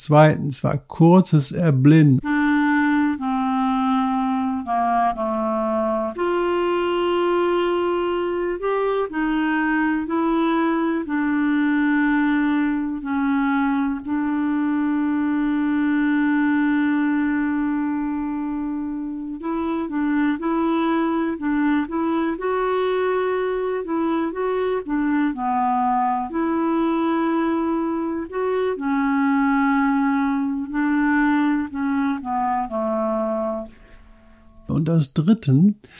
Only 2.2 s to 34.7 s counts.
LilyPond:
\new Staff \with { instrumentName = "clarinet" } { \time 4/4 \tempo 4 = 61 d'4 c'4. ais8 a4 | f'2~ f'8 g'8 dis'4 | e'4 d'2 cis'4 | d'1~ |
d'4. e'8 d'8 e'4 d'8 | e'8 fis'4. e'8 fis'8 d'8 b8~ | b8 e'2 fis'8 cis'4~ | cis'4 d'4 cis'8 b8 a4 | }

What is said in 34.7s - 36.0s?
Und das dritten